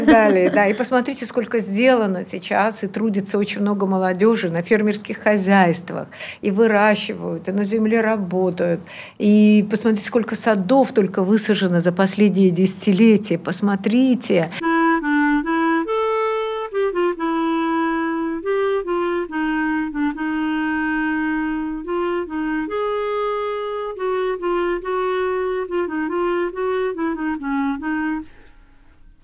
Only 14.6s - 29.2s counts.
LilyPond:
\new Staff \with { instrumentName = "clarinet" } { \time 4/4 \tempo 4 = 141 e'4 d'4 e'4 a'4~ | a'4 g'8 f'8 e'2~ | e'4 g'4 f'4 dis'4~ | dis'8 d'8 dis'2.~ |
dis'4 f'4 dis'4 gis'4~ | gis'2 fis'4 f'4 | fis'2 f'8 dis'8 f'4 | fis'4 e'8 dis'8 cis'4 dis'4 | }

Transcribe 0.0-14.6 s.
далее, да. И посмотрите, сколько сделано сейчас, и трудится очень много молодежи на фермерских хозяйствах, и выращивают, и на земле работают. И посмотрите, сколько садов только высажено за последние десятилетия. Посмотрите.